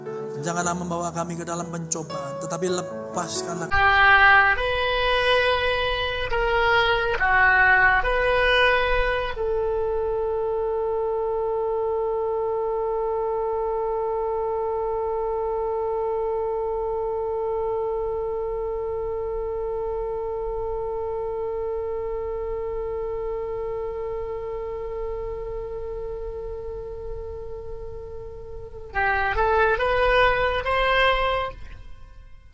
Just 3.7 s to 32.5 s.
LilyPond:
\new Staff \with { instrumentName = "oboe" } { \time 4/4 \tempo 4 = 69 g'4 b'2 ais'4 | fis'4 b'4. a'4.~ | a'1~ | a'1~ |
a'1~ | a'1~ | a'1~ | a'4 g'8 a'8 b'4 c''4 | }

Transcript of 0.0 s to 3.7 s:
Janganlah membawa kami ke dalam pencobaan, tetapi lepaskanlah